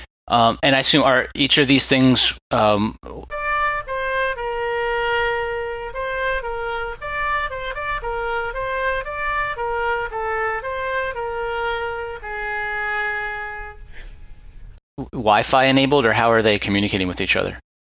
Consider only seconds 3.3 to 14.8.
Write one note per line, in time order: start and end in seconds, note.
3.30 3.82 D5
3.87 4.36 C5
4.36 5.93 A#4
5.93 6.42 C5
6.42 6.95 A#4
7.01 7.50 D5
7.50 7.74 C5
7.74 8.00 D5
8.02 8.53 A#4
8.53 9.04 C5
9.04 9.56 D5
9.56 10.08 A#4
10.10 10.62 A4
10.62 11.14 C5
11.14 12.19 A#4
12.22 13.78 G#4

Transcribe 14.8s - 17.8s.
Wi-Fi enabled, or how are they communicating with each other?